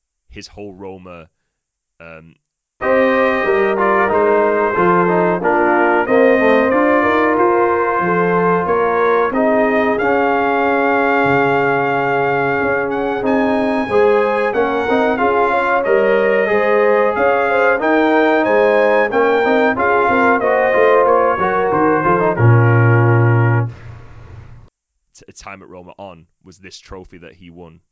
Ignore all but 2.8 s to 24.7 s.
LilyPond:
<<
  \new Staff \with { instrumentName = "trumpet" } { \time 4/4 \tempo 4 = 92 dis''4. d''8 c''2 | ais'4 dis''4 d''4 c''4~ | c''4 cis''4 dis''4 f''4~ | f''2.~ f''8 fis''8 |
gis''2 fis''4 f''4 | dis''2 f''4 g''4 | gis''4 g''4 f''4 dis''4 | cis''4 c''4 ais'2 | }
  \new Staff \with { instrumentName = "horn" } { \time 4/4 c''4 ais'2 a'4 | f'4 c''4. ais'4. | a'4 ais'4 gis'2~ | gis'1~ |
gis'4 c''4 ais'4 gis'8 cis''8~ | cis''4 c''4 cis''8 c''8 ais'4 | c''4 ais'4 gis'8 ais'8 c''4~ | c''8 ais'4 a'8 f'2 | }
  \new Staff \with { instrumentName = "trombone" } { \time 4/4 g'4. f'8 dis'4 f'8 dis'8 | d'4 ais8 a8 f'2~ | f'2 dis'4 cis'4~ | cis'1 |
dis'4 gis'4 cis'8 dis'8 f'4 | ais'4 gis'2 dis'4~ | dis'4 cis'8 dis'8 f'4 fis'8 f'8~ | f'8 fis'4 f'16 dis'16 cis'2 | }
  \new Staff \with { instrumentName = "tuba" } { \time 4/4 c'4 g4 gis4 f4 | ais4 c'4 d'8 dis'8 f'4 | f4 ais4 c'4 cis'4~ | cis'4 cis2 cis'4 |
c'4 gis4 ais8 c'8 cis'4 | g4 gis4 cis'4 dis'4 | gis4 ais8 c'8 cis'8 c'8 ais8 a8 | ais8 fis8 dis8 f8 ais,2 | }
>>